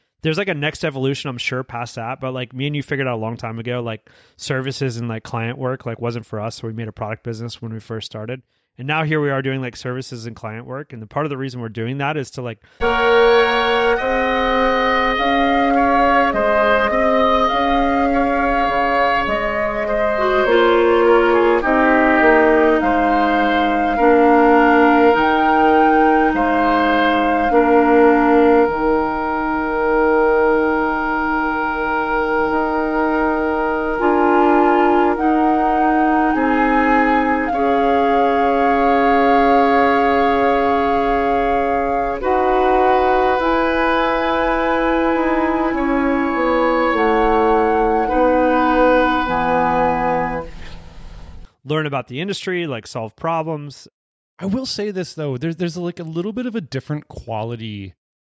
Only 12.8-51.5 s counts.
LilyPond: <<
  \new Staff \with { instrumentName = "flute" } { \time 4/4 \tempo 4 = 51 fis''2 f''4 dis''4 | f''4. dis''4 cis''4 dis''8~ | dis''8 f''2 g''4 f''8~ | f''4. g''2~ g''8~ |
g''2 gis''4 fis''4 | gis''4 f''2.~ | f''4 fis''4 gis''2~ | gis''4 fis''2 gis''4 | }
  \new Staff \with { instrumentName = "oboe" } { \time 4/4 cis''4 dis''4. cis''8 c''8 dis''8~ | dis''8 cis''4. c''4 ais'16 gis'16 g'8~ | g'8 c''4 ais'2 c''8~ | c''8 ais'2.~ ais'8~ |
ais'1 | gis'4 cis''2.~ | cis''4 b'2. | cis''2 b'2 | }
  \new Staff \with { instrumentName = "clarinet" } { \time 4/4 ais'4 gis'2.~ | gis'2~ gis'16 fis'16 f'4 dis'8~ | dis'4. d'4 dis'4.~ | dis'8 d'4 dis'2~ dis'8~ |
dis'2 f'4 dis'4~ | dis'4 gis'2.~ | gis'4 fis'4 e'2~ | e'2 dis'4 b4 | }
  \new Staff \with { instrumentName = "bassoon" } { \time 4/4 ais4 c'4 cis'4 gis8 c'8 | cis'4 cis8 gis4 ais4 c'8 | ais8 gis4 ais4 dis4 gis8~ | gis8 ais4 dis2~ dis8~ |
dis8. dis'4~ dis'16 d'4 dis'4 | c'4 cis'2.~ | cis'4 dis'4 e'4. dis'8 | cis'8 b8 a4 b4 e4 | }
>>